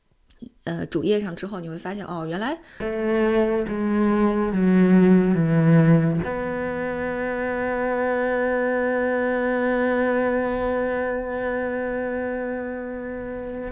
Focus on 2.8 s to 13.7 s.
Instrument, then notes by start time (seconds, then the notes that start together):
cello
2.80 A3
3.68 G#3
4.52 F#3
5.34 E3
6.24 B3